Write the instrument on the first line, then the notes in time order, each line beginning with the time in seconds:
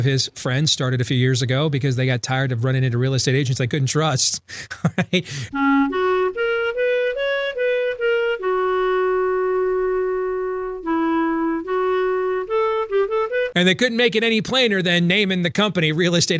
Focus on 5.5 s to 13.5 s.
clarinet
5.52 C#4
5.89 F#4
6.34 A#4
6.75 B4
7.15 C#5
7.55 B4
7.98 A#4
8.39 F#4
10.83 E4
11.64 F#4
12.47 A4
12.89 G4
13.08 A4
13.30 B4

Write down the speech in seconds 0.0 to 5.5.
of his friends started a few years ago because they got tired of running into real estate agents they couldn't trust. Right?